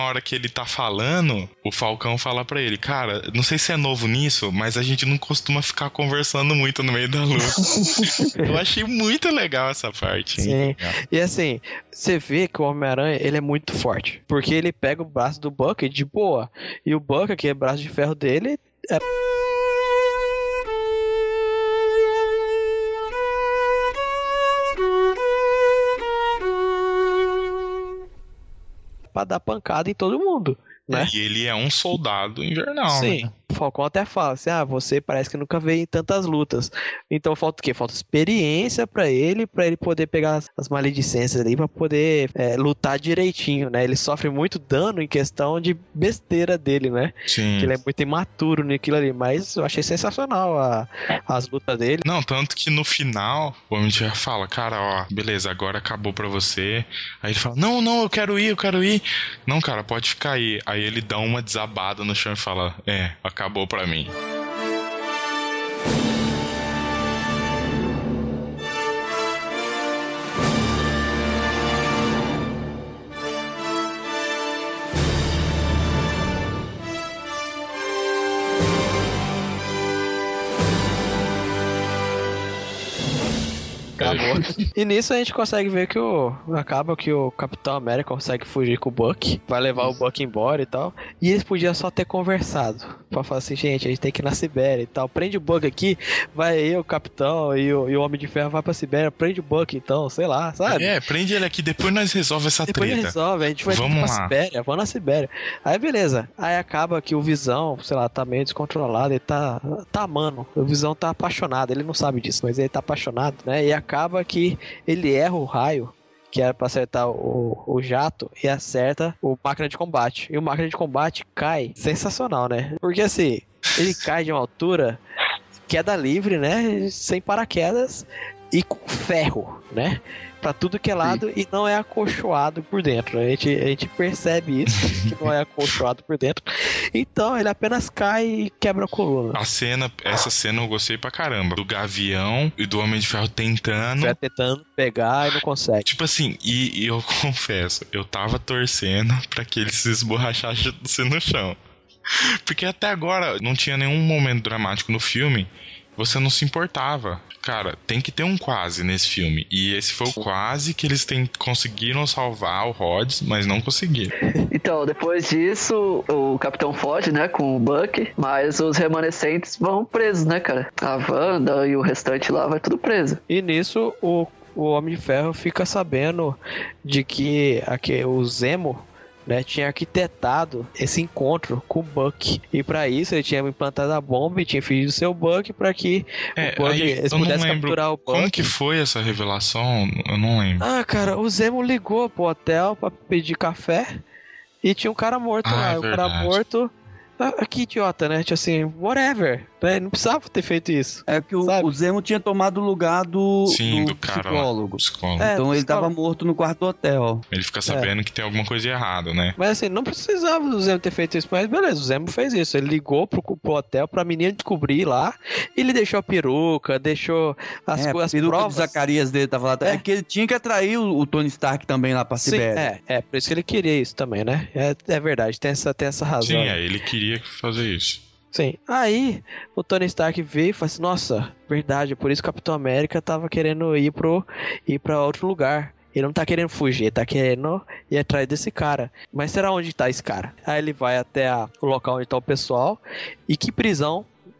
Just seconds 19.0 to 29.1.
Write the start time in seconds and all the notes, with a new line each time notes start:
19.00 B4
20.65 A4
23.11 B4
23.94 C#5
24.77 F#4
25.16 B4
25.99 A#4
26.40 F#4